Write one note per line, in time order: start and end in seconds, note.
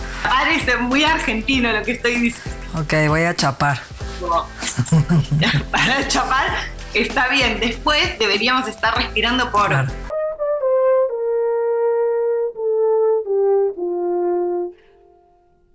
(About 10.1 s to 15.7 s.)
10.10 10.34 D#5
10.38 10.61 D5
10.61 11.09 C5
11.09 12.54 A#4
12.55 13.25 A4
13.25 13.73 G4
13.76 14.73 F4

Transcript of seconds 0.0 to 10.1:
Parece muy argentino lo que estoy diciendo. Ok, voy a chapar. para chapar está bien. Después deberíamos estar respirando por,